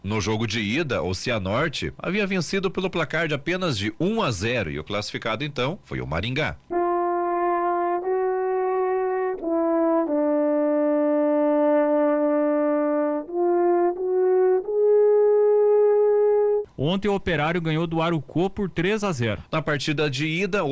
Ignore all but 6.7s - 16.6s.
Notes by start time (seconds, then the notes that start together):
6.70 F4
8.02 F#4
9.41 E4
10.07 D4
13.27 F4
13.95 F#4
14.64 G#4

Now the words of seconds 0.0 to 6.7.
No jogo de ida, o Cianorte havia vencido pelo placar de apenas de 1 a 0 e o classificado então foi o Maringá.